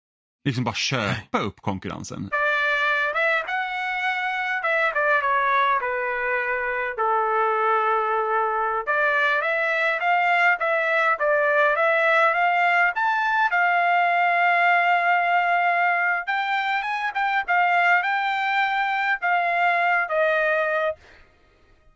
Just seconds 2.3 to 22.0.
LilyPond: \new Staff \with { instrumentName = "trumpet" } { \time 4/4 \tempo 4 = 103 d''4. e''8 fis''2 | e''8 d''8 cis''4 b'2 | a'2.~ a'16 d''8.~ | d''16 e''4 f''4 e''4 d''8.~ |
d''16 e''4 f''4 a''4 f''8.~ | f''1 | g''4 gis''8 g''8 f''4 g''4~ | g''4 f''4. dis''4. | }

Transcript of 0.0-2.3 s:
Liksom bara köpa upp konkurrensen.